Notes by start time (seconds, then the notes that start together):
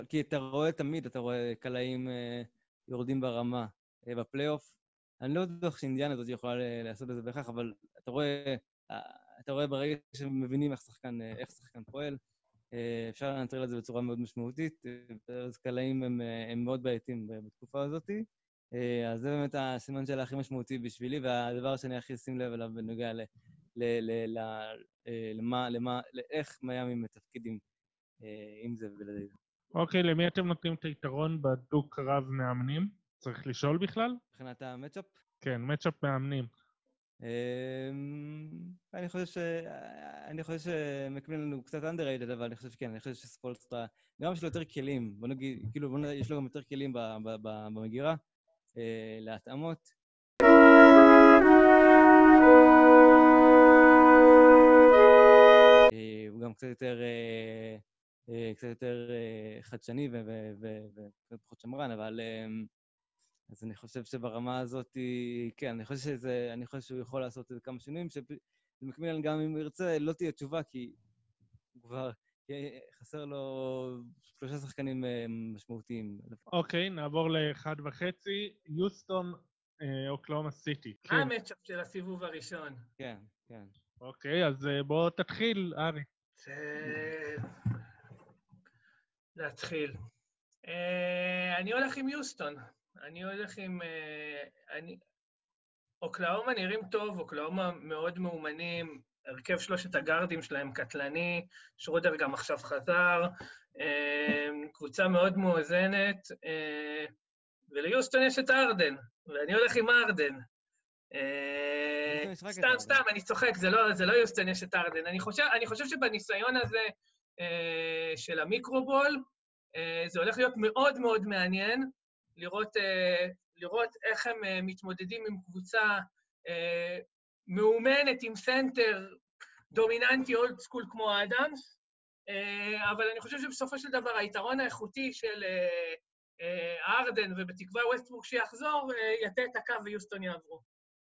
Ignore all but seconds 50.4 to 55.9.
50.40 C#4 E4 A#4 E5
50.95 G#4
51.40 D#4 F#4 F#5
52.40 B3 B4
54.90 G#4 D#5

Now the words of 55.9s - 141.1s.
הוא גם קצת יותר אה, קצת יותר אה, חדשני ופחות שמרן, אבל... אמ, אז אני חושב שברמה הזאת, כן, אני חושב, שזה, אני חושב שהוא יכול לעשות איזה כמה שינויים, שבמקביל גם אם הוא ירצה, לא תהיה תשובה, כי הוא כבר... חסר לו שלושה שחקנים אה, משמעותיים. אוקיי, okay, נעבור לאחד וחצי. יוסטון, אוקלאומה סיטי. מה המצ'אפ של הסיבוב הראשון? כן, כן. אוקיי, אז בוא תתחיל, ארי. להתחיל. Uh, אני הולך עם יוסטון. אני הולך עם... Uh, אני... אוקלאומה נראים טוב, אוקלאומה מאוד מאומנים, הרכב שלושת הגארדים שלהם קטלני, שרודר גם עכשיו חזר, uh, קבוצה מאוד מאוזנת, uh, וליוסטון יש את ארדן, ואני הולך עם ארדן. סתם, סתם, אני צוחק, זה לא, זה לא יוסטון יש את ארדן. אני חושב, שבניסיון הזה, של ה micro-ball. אה, זה הולך להיות מאוד מאוד מעניין לראות, אה, לראות איך הם מתמודדים עם קבוצה מאומנת, עם סנטר דומיננטי old school כמו האדאמס, אבל אני חושב שבסופו של דבר היתרון האיכותי של ארדן, ובתקווה ווסטברוק שיחזור, יטה את הקו ויוסטון יעברו.